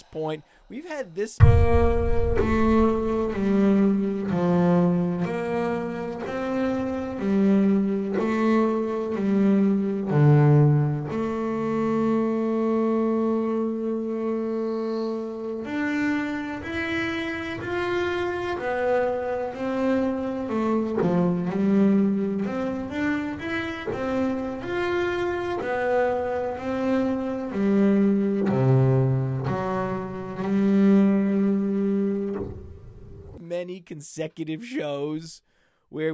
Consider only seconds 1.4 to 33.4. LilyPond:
\new Staff \with { instrumentName = "double bass" } { \time 4/4 \tempo 4 = 62 ais4 a4 g4 f4 | ais4 c'4 g4 a4 | g4 d4 a2~ | a2~ a8. d'4 e'16~ |
e'8. f'4 b4 c'4 a16~ | a16 f8 g4 c'8 d'8 e'8 c'8. | f'4 b4 c'4 g4 | c4 fis4 g2 | }